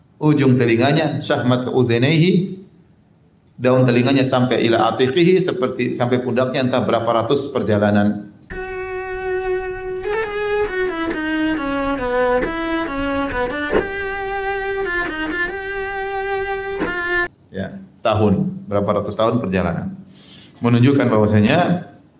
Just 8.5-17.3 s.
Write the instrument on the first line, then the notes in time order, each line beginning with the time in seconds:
cello
8.51 F#4
10.04 G#4
10.13 A4
10.23 G#4
10.67 F#4
10.89 E4
11.13 D#4
11.57 C#4
11.98 B3
12.45 E4
12.87 C#4
13.31 B3
13.50 D4
13.79 G4
14.85 F4
15.08 D#4
15.31 F4
15.49 G4
16.85 F4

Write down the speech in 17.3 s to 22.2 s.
ya tahun berapa ratus tahun perjalanan. Menunjukkan bahwasanya